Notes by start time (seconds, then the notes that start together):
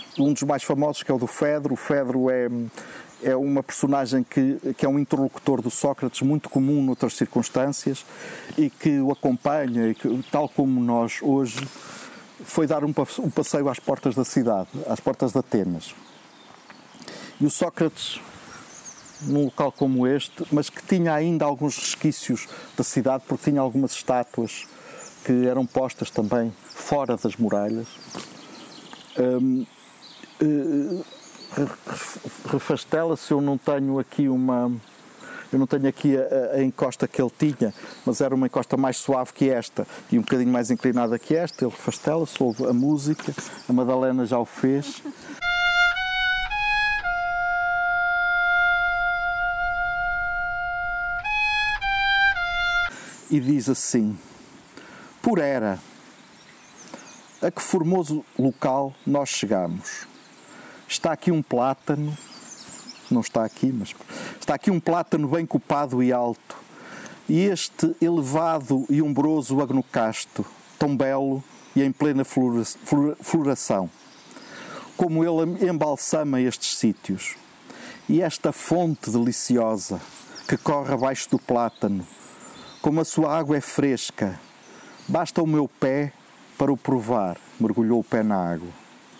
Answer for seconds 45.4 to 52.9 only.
45.41 F5
45.95 F#5
46.50 G#5
47.03 F5
51.23 G#5
51.81 G5
52.35 F5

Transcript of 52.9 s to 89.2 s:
e diz assim: Por era, a que formoso local nós chegamos está aqui um plátano, não está aqui, mas está aqui um plátano bem copado e alto, e este elevado e umbroso agnocasto, tão belo e em plena floração, como ele embalsama estes sítios. E esta fonte deliciosa que corre abaixo do plátano, como a sua água é fresca, basta o meu pé para o provar, mergulhou o pé na água.